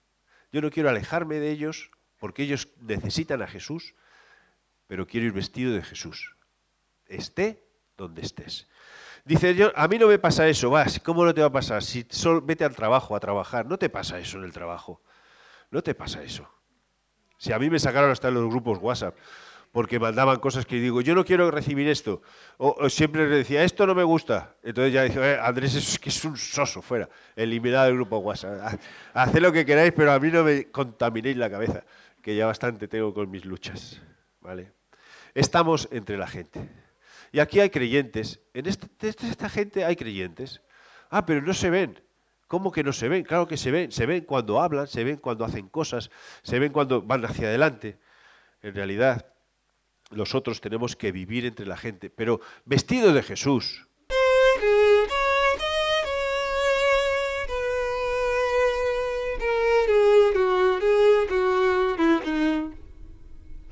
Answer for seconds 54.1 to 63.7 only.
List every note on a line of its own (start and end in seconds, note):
54.10 54.58 C5
54.60 55.08 G#4
55.09 55.56 C#5
55.59 56.04 D#5
56.04 57.47 C#5
57.47 59.38 B4
59.40 59.87 A#4
59.87 60.34 G#4
60.34 60.80 F#4
60.80 61.28 G#4
61.29 61.97 F#4
61.97 62.21 E4
62.24 62.71 D#4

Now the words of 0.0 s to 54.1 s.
Yo no quiero alejarme de ellos, porque ellos necesitan a Jesús, pero quiero ir vestido de Jesús. Esté donde estés. Dice, yo, a mí no me pasa eso, vas, ¿cómo no te va a pasar? Si solo vete al trabajo a trabajar, no te pasa eso en el trabajo. No te pasa eso. Si a mí me sacaron hasta los grupos WhatsApp, porque mandaban cosas que digo, yo no quiero recibir esto. O, siempre le decía, esto no me gusta. Entonces ya dije, eh, Andrés es que es un soso, fuera, eliminado del grupo WhatsApp. Haced lo que queráis, pero a mí no me contaminéis la cabeza, que ya bastante tengo con mis luchas. ¿Vale? Estamos entre la gente. Y aquí hay creyentes. En este, esta gente hay creyentes. Ah, pero no se ven. ¿Cómo que no se ven? Claro que se ven. Se ven cuando hablan, se ven cuando hacen cosas, se ven cuando van hacia adelante. En realidad, nosotros tenemos que vivir entre la gente, pero vestidos de Jesús.